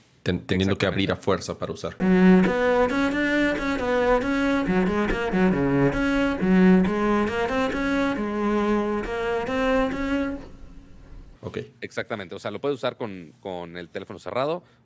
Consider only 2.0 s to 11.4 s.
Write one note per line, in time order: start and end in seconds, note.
2.00 2.44 F#3
2.46 2.90 B3
2.90 3.11 C#4
3.12 3.55 D4
3.58 3.79 C#4
3.79 4.22 B3
4.22 4.66 C#4
4.67 4.87 F#3
4.87 5.09 G#3
5.10 5.32 A#3
5.32 5.52 F#3
5.52 5.93 C#3
5.93 6.36 C#4
6.41 6.84 F#3
6.86 7.28 G#3
7.28 7.48 A#3
7.48 7.70 C4
7.73 8.16 C#4
8.16 9.04 G#3
9.04 9.47 A#3
9.47 9.91 C4
9.92 10.35 C#4